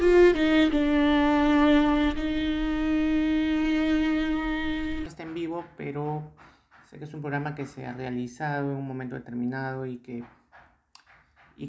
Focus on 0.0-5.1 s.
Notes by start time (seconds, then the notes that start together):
0.00 F4
0.34 D#4
0.70 D4
2.15 D#4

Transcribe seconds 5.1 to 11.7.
está en vivo, pero sé que es un programa que se ha realizado en un momento determinado y que, y